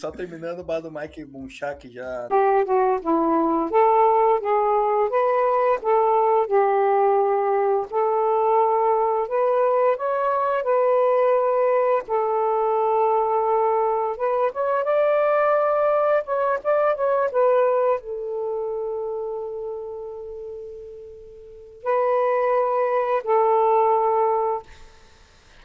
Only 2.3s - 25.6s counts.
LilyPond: \new Staff \with { instrumentName = "saxophone" } { \time 4/4 \tempo 4 = 86 g'8 fis'8 e'4 a'4 gis'4 | b'4 a'4 g'2 | a'2 b'4 cis''4 | b'2 a'2~ |
a'4 b'8 cis''8 d''2 | cis''8 d''8 cis''8 b'4 a'4.~ | a'1 | b'2 a'2 | }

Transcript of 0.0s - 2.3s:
só terminando, o bar do Mike Munchak, que já